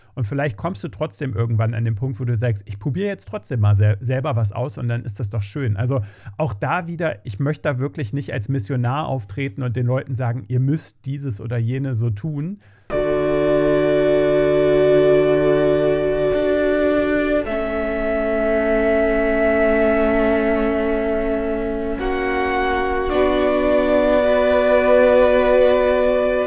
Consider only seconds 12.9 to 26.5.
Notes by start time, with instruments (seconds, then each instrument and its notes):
12.90 cello D3, viola F#4, violin A4 D5
16.33 cello D4
17.44 cello A3, viola C#4, violin E5
21.98 cello A#3, violin F#4 F#5
23.08 cello B3, viola D4, violin D5
24.22 viola F#4, violin B4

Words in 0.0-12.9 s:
Und vielleicht kommst du trotzdem irgendwann an den Punkt, wo du sagst, ich probiere jetzt trotzdem mal sel selber was aus und dann ist das doch schön. Also auch da wieder, ich möchte da wirklich nicht als Missionar auftreten und den Leuten sagen, ihr müsst dieses oder jene so tun.